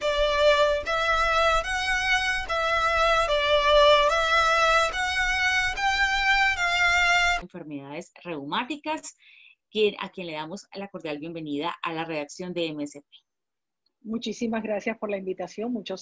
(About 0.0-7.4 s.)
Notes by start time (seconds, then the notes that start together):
0.01 D5
0.86 E5
1.63 F#5
2.48 E5
3.28 D5
4.09 E5
4.92 F#5
5.76 G5
6.56 F5